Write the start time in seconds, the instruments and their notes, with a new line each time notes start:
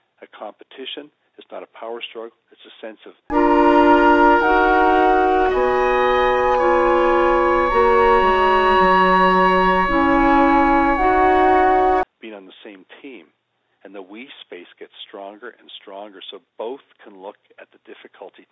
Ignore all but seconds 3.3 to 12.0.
3.30 bassoon D4, clarinet F4, oboe A#4, flute A#5
4.40 bassoon D#4, clarinet F#4, flute F#5
5.49 bassoon B3, oboe D#5, flute G#5
6.58 clarinet F4, oboe C#5
7.69 bassoon A#3, clarinet F#4, flute A#5
8.21 bassoon G#3
8.80 bassoon F#3
9.87 bassoon C#4, clarinet E4, flute G#5
10.96 bassoon D#4, clarinet F#4, flute F#5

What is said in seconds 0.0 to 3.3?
a competition, it's not a power struggle, it's a sense of